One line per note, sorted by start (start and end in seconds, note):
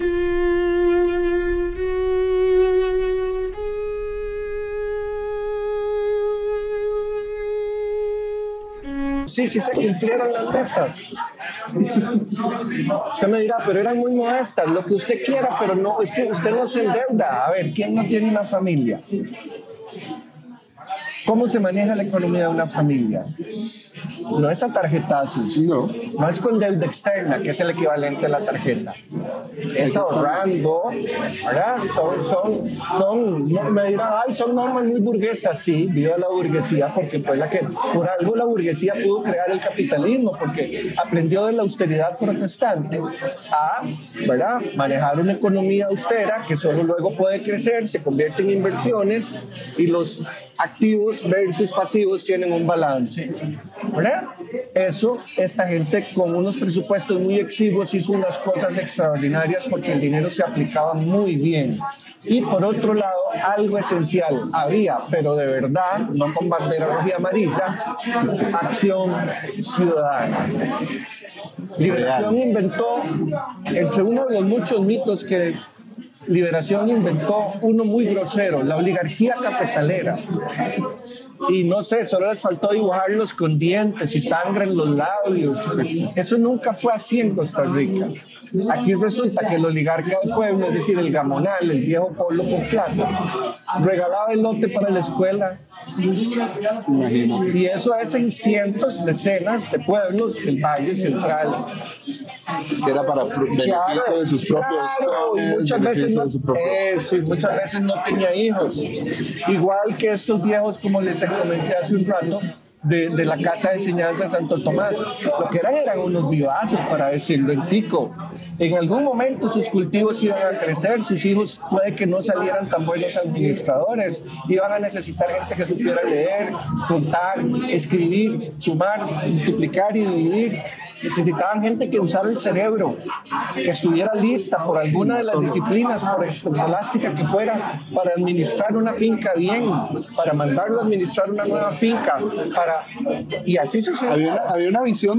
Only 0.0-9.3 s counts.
0.00 1.75 F4
1.75 3.52 F#4
3.53 8.82 G#4
8.82 9.26 C#4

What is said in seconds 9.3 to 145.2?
Sí, sí se cumplieron las metas. Usted me dirá, pero eran muy modestas, lo que usted quiera, pero no, es que usted no se endeuda. A ver, ¿quién no tiene una familia? ¿Cómo se maneja la economía de una familia? No es a tarjetazos. No. No es con deuda externa, que es el equivalente a la tarjeta. Es ahorrando, ¿verdad? Son, son, son, me dirán, ay, son normas muy burguesas. Sí, viva la burguesía, porque fue la que, por algo la burguesía pudo crear el capitalismo, porque aprendió de la austeridad protestante a, ¿verdad? Manejar una economía austera que solo luego puede crecer, se convierte en inversiones y los activos versus pasivos tienen un balance. ¿verdad? Eso, esta gente con unos presupuestos muy exiguos hizo unas cosas extraordinarias porque el dinero se aplicaba muy bien. Y por otro lado, algo esencial había, pero de verdad, no con bandera roja y amarilla, acción ciudadana. Liberación inventó, entre uno de los muchos mitos que Liberación inventó uno muy grosero, la oligarquía cafetalera. Y no sé, solo les faltó dibujarlos con dientes y sangre en los labios. Eso nunca fue así en Costa Rica. Aquí resulta que el oligarca del pueblo, es decir, el gamonal, el viejo pueblo con plata, regalaba el lote para la escuela. Y eso es en cientos, decenas de pueblos del Valle Central. Era para beneficio de sus propios. Claro, y muchas veces, no, eso, y muchas veces no tenía hijos. Igual que estos viejos, como les comenté hace un rato, de, de, la Casa de Enseñanza de Santo Tomás. Lo que eran eran unos vivazos, para decirlo en tico. En algún momento sus cultivos iban a crecer, sus hijos puede que no salieran tan buenos administradores, iban a necesitar gente que supiera leer, contar, escribir, sumar, multiplicar y dividir. Necesitaban gente que usara el cerebro, que estuviera lista por alguna de las disciplinas, por escolástica que fuera, para administrar una finca bien, para mandarlo a administrar una nueva finca, para y así sucedió. Había una, había una visión